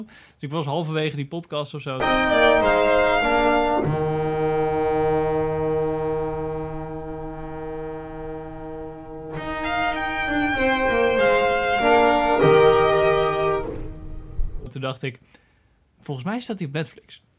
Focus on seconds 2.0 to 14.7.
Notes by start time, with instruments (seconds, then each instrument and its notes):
2.00 double bass C4, trombone D#4, violin D#5 G5
2.29 double bass A#3, violin D5
2.61 double bass G#3, violin C5 F5
3.21 double bass A#3, trombone D4, violin A#4
3.83 double bass D#3, trombone D#4, violin G5
9.36 double bass D#4
9.64 violin F5
9.95 violin G5
10.27 double bass D4
10.53 double bass C4, violin C5
10.89 double bass A#3
11.17 double bass G#3, violin F5
11.78 double bass A#3, trombone D4, violin A#4
12.39 double bass D#3, trombone G4, violin D#5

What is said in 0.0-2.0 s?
Dus ik was halverwege die podcast of zo.